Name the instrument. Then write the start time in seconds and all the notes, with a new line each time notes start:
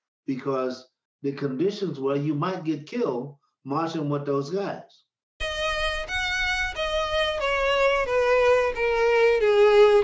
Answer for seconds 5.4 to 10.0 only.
violin
5.40 D#5
6.08 F#5
6.75 D#5
7.39 C#5
8.06 B4
8.75 A#4
9.40 G#4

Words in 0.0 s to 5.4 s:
because the conditions were you might get killed marching with those guys.